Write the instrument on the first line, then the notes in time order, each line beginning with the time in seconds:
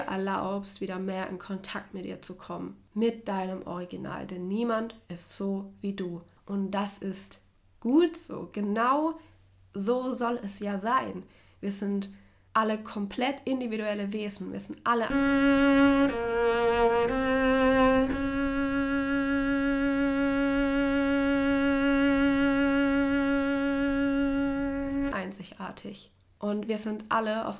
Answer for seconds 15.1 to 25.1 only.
cello
15.10 C#4
16.09 A#3
17.09 C4
18.12 C#4